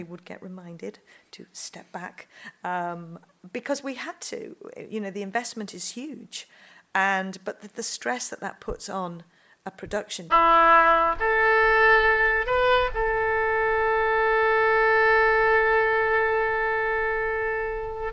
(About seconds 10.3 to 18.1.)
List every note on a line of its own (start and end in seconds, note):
10.30 11.15 E4
11.19 12.46 A4
12.46 12.90 B4
12.94 18.12 A4